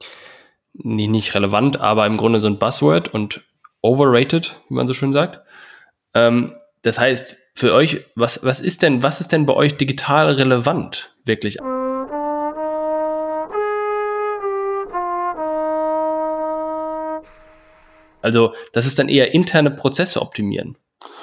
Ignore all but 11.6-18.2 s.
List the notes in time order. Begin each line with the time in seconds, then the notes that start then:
11.60 C4
12.08 D4
12.54 D#4
13.52 G#4
14.39 G4
14.92 F4
15.35 D#4